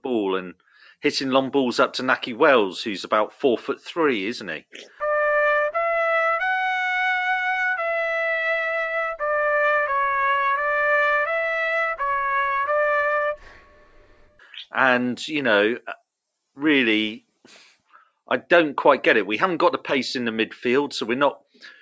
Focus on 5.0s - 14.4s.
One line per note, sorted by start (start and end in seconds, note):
5.00 5.70 D5
5.73 6.39 E5
6.39 7.77 F#5
7.77 9.16 E5
9.19 9.87 D5
9.87 10.56 C#5
10.56 11.26 D5
11.26 11.95 E5
11.98 12.66 C#5
12.66 13.36 D5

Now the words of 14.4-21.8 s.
And, you know, really, I don't quite get it. We haven't got the pace in the midfield, so we're not.